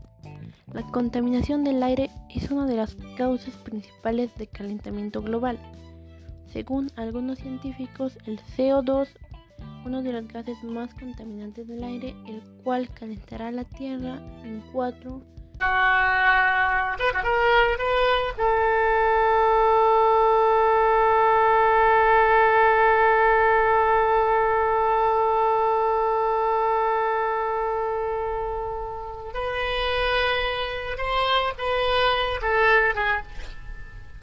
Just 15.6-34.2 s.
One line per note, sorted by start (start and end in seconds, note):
15.60 16.97 F#4
16.99 17.13 B4
17.13 17.23 F#4
17.23 17.78 A#4
17.78 18.33 B4
18.37 29.33 A4
29.33 30.97 B4
30.97 31.52 C5
31.58 32.40 B4
32.41 32.94 A4
32.94 33.22 G#4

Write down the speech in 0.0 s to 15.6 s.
La contaminación del aire es una de las causas principales de calentamiento global. Según algunos científicos, el CO2, uno de los gases más contaminantes del aire, el cual calentará la Tierra en 4